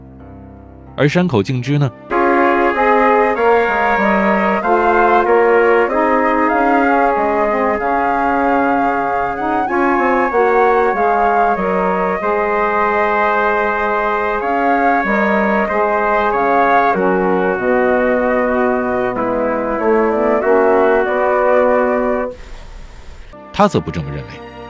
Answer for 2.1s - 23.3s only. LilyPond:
<<
  \new Staff \with { instrumentName = "flute" } { \time 4/4 \tempo 4 = 95 cis''4 dis''4 f''4 dis''4 | f''4 cis''4 dis''4 f''4 | dis''4 f''2~ f''8 fis''8 | gis''4 fis''4 f''4 dis''4~ |
dis''2.~ dis''8 f''8~ | f''8 dis''2 f''4 ais'8~ | ais'8 dis''2~ dis''8 b'4 | cis''8 d''8 e''4 d''2 | }
  \new Staff \with { instrumentName = "trumpet" } { \time 4/4 gis'2 cis''2 | c''4 ais'4 gis'2~ | gis'1 | cis''1 |
c''2.~ c''8 cis''8~ | cis''4. c''4 cis''4 fis'8~ | fis'2. e'4~ | e'4 fis'2. | }
  \new Staff \with { instrumentName = "saxophone" } { \time 4/4 f'4 gis'4 ais'2 | f'2 dis'4. cis'8~ | cis'8 c'8 cis'2~ cis'8 dis'8 | f'4 fis'4 gis'4 ais'4 |
gis'1~ | gis'8 ais'4 gis'2 cis'8~ | cis'8 b2.~ b8 | a8 b8 cis'4 b2 | }
  \new Staff \with { instrumentName = "bassoon" } { \time 4/4 cis'4 c'4 ais8 gis8 g4 | a4 ais4 c'4 cis'4 | gis4 cis2. | cis'8 c'8 ais4 gis4 fis4 |
gis2.~ gis8 cis'8~ | cis'8 g4 gis4 cis4 fis8~ | fis8 b,2~ b,8 gis4 | a4 ais4 b2 | }
>>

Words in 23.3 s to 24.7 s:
他则不这么认为，